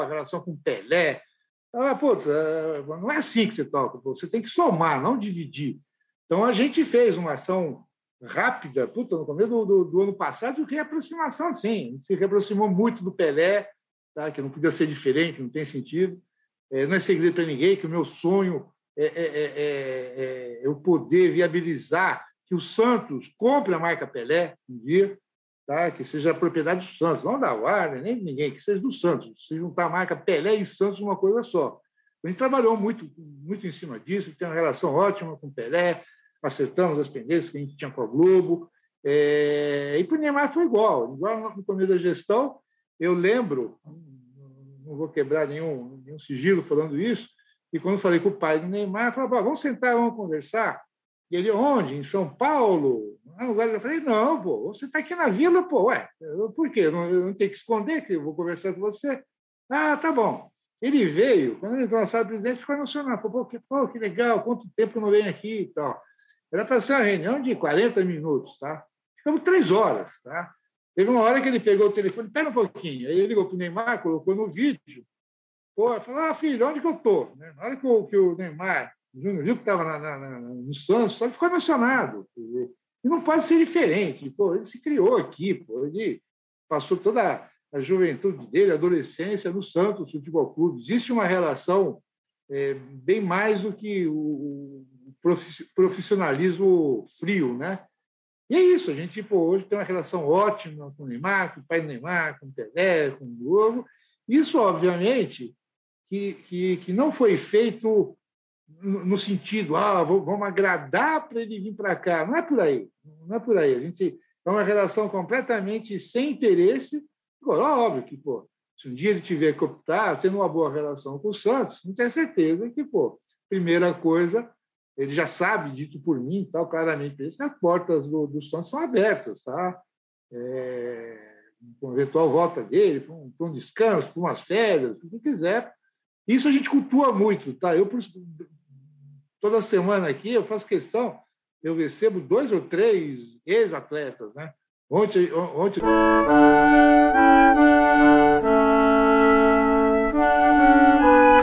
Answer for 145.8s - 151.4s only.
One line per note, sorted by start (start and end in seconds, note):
145.80 146.23 A3
145.80 146.25 E4
145.80 151.00 A4
145.80 146.28 C#5
146.24 146.67 D3
146.24 147.11 D4
146.24 147.13 F#5
146.70 147.12 D4
147.12 147.54 C#4
147.12 147.54 E4
147.12 147.54 G5
147.54 148.40 D4
147.54 147.97 D4
147.54 148.40 F#5
147.97 148.40 D3
148.41 150.11 A3
148.41 150.13 C#4
148.41 150.14 E5
150.11 150.54 D4
150.11 151.42 D4
150.11 150.99 F#5
150.56 150.99 C#4
150.99 151.42 B3
150.99 151.42 B4
150.99 151.42 G#5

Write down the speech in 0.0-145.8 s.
a relação com o Pelé. Ah, putz, não é assim que você toca, você tem que somar, não dividir. Então a gente fez uma ação rápida, puta, no começo do, do, do ano passado, de reaproximação, sim. A gente se reaproximou muito do Pelé, tá? que não podia ser diferente, não tem sentido. É, não é segredo para ninguém que o meu sonho é, é, é, é, é eu poder viabilizar que o Santos compre a marca Pelé um dia, tá? que seja a propriedade do Santos, não da Warner, nem ninguém, que seja do Santos, se juntar a marca Pelé e Santos uma coisa só. A gente trabalhou muito, muito em cima disso, tem uma relação ótima com o Pelé, acertamos as pendências que a gente tinha com a Globo, é... e para o Neymar foi igual, igual no começo da gestão, eu lembro, não vou quebrar nenhum, nenhum sigilo falando isso, e quando falei com o pai do Neymar, falou, vamos sentar, vamos conversar. E ele, onde? Em São Paulo? Agora eu falei, não, pô, você está aqui na vila, pô, ué, por quê? Eu não, eu não tenho que esconder que eu vou conversar com você? Ah, tá bom. Ele veio, quando ele entrou na sala presidente, ficou emocionado. Falou, pô que, pô, que legal, quanto tempo não venho aqui e tal. Era para ser uma reunião de 40 minutos, tá? Ficamos três horas, tá? Teve uma hora que ele pegou o telefone, espera um pouquinho. Aí ele ligou para o Neymar, colocou no vídeo. Pô, falou, ah, filho, onde que eu estou? Na hora que o, que o Neymar Júnior que estava no Santos, ele ficou emocionado. E não pode ser diferente. Pô, ele se criou aqui, pô, ele passou toda a juventude dele, a adolescência no Santos Futebol Clube. Existe uma relação é, bem mais do que o profissionalismo frio, né? E é isso, a gente tipo, hoje tem uma relação ótima com o Neymar, com o pai do Neymar, com o Pelé, com o Globo. Isso, obviamente, que, que, que não foi feito no sentido, ah, vamos agradar para ele vir para cá. Não é por aí. Não é por aí. A gente é uma relação completamente sem interesse. Pô, óbvio que, pô, se um dia ele tiver que optar, tendo uma boa relação com o Santos, não tem certeza que, pô, primeira coisa, ele já sabe, dito por mim, tal, claramente, que as portas do, do Santos são abertas, tá? É, com eventual volta dele, para um, um, descanso, para umas férias, o que quiser. Isso a gente cultua muito, tá? Eu, toda semana aqui, eu faço questão, eu recebo dois ou três ex-atletas, né? Ontem, ontem